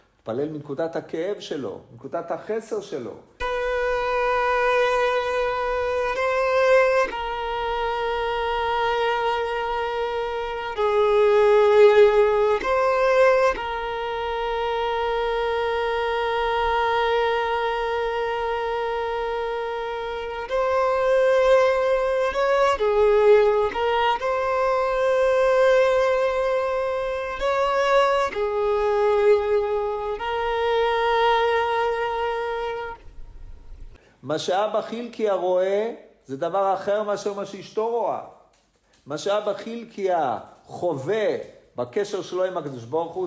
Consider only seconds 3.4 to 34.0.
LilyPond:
\new Staff \with { instrumentName = "violin" } { \time 4/4 \tempo 4 = 65 b'2. c''4 | ais'1 | gis'2 c''4 ais'4~ | ais'1~ |
ais'2~ ais'8 c''4.~ | c''8 cis''8 gis'4 ais'8 c''4.~ | c''2 cis''4 gis'4~ | gis'4 ais'2. | }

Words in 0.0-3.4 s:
מתפלל מנקודת הכאב שלו, מנקודת החסר שלו.